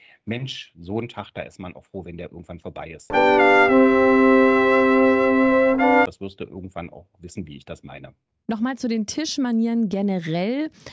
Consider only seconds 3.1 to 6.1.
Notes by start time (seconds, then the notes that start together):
3.10 B3 D4 G4 G5
3.39 F5
3.68 C4 E5
5.48 C5
5.78 D4 B4 F5